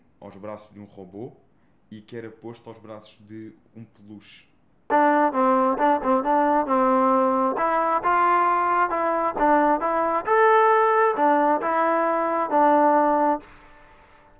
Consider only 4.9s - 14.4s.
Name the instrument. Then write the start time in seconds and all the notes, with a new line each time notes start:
trombone
4.90 D4
5.32 C4
5.78 D4
6.03 C4
6.23 D4
6.66 C4
7.57 E4
8.03 F4
8.90 E4
9.38 D4
9.80 E4
10.25 A4
11.16 D4
11.61 E4
12.50 D4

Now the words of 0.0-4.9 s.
aos braços de um robô e que era posto aos braços de um peluche.